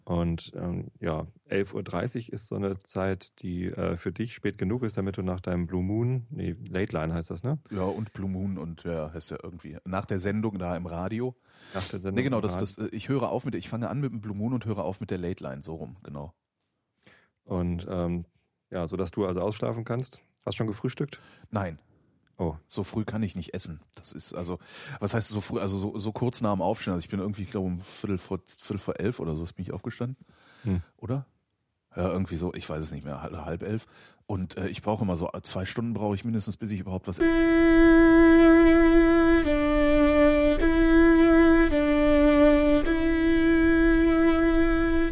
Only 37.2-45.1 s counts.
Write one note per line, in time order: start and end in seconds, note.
37.20 39.44 E4
39.44 40.58 D4
40.60 41.70 E4
41.70 42.83 D4
42.85 45.11 E4